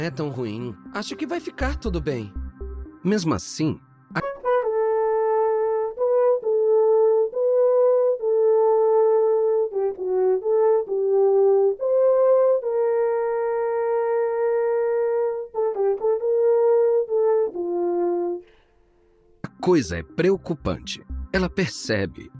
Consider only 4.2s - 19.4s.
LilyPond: \new Staff \with { instrumentName = "horn" } { \time 4/4 \tempo 4 = 135 cis''8 b'8 a'2. | b'4 a'2 b'4~ | b'4 a'2.~ | a'8 g'8 fis'4 a'4 g'4~ |
g'4 c''2 ais'4~ | ais'1~ | ais'4. a'8 g'8 a'8 ais'4~ | ais'4 a'4 f'2 | }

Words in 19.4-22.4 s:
coisa é preocupante. Ela percebe,